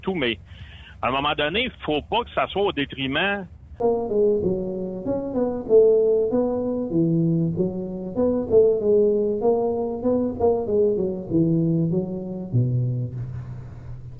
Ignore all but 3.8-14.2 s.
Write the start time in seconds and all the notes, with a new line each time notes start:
3.80 A#3
4.09 G#3
4.42 F#3
5.05 C#4
5.33 B3
5.68 A3
6.30 B3
6.90 E3
7.57 F#3
8.15 B3
8.50 A3
8.80 G#3
9.41 A#3
10.02 B3
10.39 A#3
10.66 G#3
10.96 F#3
11.30 E3
11.90 F#3
12.52 B2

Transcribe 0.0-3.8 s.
tout, mais à un moment donné, il faut pas que ça soit au détriment